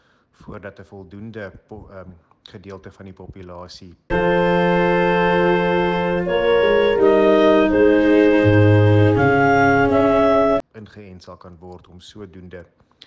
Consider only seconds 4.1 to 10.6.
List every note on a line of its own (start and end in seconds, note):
4.10 6.26 F3
4.10 6.98 F4
4.10 6.26 A4
4.10 6.23 C5
6.25 6.61 A#3
6.25 7.70 A#4
6.25 6.98 C#5
6.61 6.97 G#3
6.97 7.69 G3
6.97 9.15 D#4
6.97 7.70 D#5
7.70 8.43 G#3
7.70 10.59 G#4
7.70 9.14 C5
8.43 9.15 G#2
9.15 9.88 C#3
9.15 10.60 C#4
9.15 9.88 F5
9.88 10.60 C#4
9.88 10.60 E5